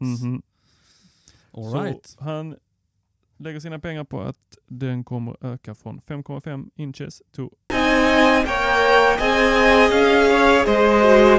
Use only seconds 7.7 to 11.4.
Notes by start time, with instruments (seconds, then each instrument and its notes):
7.70 cello C4, viola D#4, violin D#5 G#5
8.44 cello A#3, viola A#4, violin C#5 G5
9.17 cello C4, viola G#4, violin D#5 G#5
9.90 cello C#4, violin F5
10.30 violin C#5
10.65 cello G#3, violin C5 D#5
11.02 viola F#4